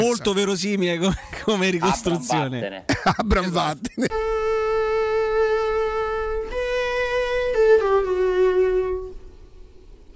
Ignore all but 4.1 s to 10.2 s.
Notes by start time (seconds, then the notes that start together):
4.10 A4
6.51 B4
7.54 A4
7.80 G4
8.04 F#4